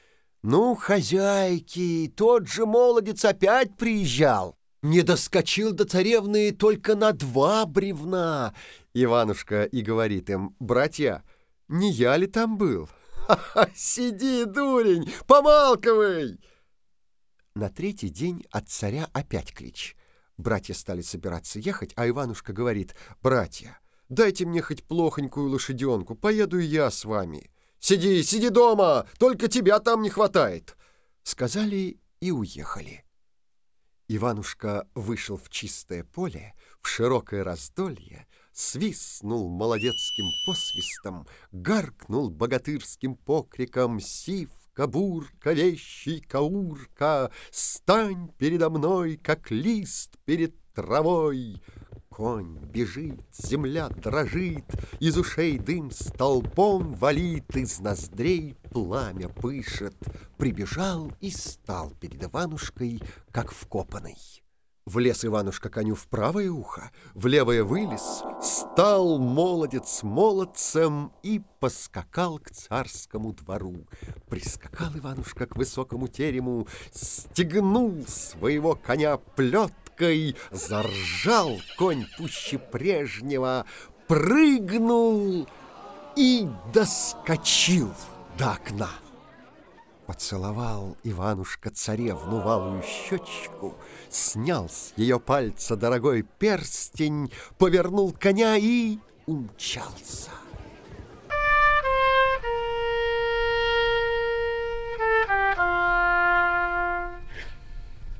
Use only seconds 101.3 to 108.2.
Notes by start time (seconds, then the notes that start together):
101.30 D5
101.83 C5
102.43 A#4
104.98 A4
105.27 G4
105.56 F4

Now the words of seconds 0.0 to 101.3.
«Ну, хозяйки, тот же молодец опять приезжал. Не доскочил до царевны только на два бревна». Иванушка и говорит им, «Братья, не я ли там был?» «Ха-ха, сиди, дурень, помалковый!» На третий день от царя опять клич. Братья стали собираться ехать, а Иванушка говорит, «Братья, дайте мне хоть плохонькую лошаденку, поеду я с вами». «Сиди, сиди дома, только тебя там не хватает!» Сказали и уехали. Иванушка вышел в чистое поле, в широкое раздолье, свистнул молодецким посвистом, гаркнул богатырским покриком «Сив!» Кабурка, вещий каурка, Стань передо мной, как лист перед травой. Конь бежит, земля дрожит, Из ушей дым столбом валит, Из ноздрей пламя пышет. Прибежал и стал перед Иванушкой, как вкопанный. Влез Иванушка коню в правое ухо, в левое вылез, стал молодец молодцем и поскакал к царскому двору. Прискакал Иванушка к высокому терему, стегнул своего коня плеткой, заржал конь пуще прежнего, прыгнул и доскочил до окна. Поцеловал Иванушка царевну валую щечку, Снял с ее пальца дорогой перстень, Повернул коня и умчался.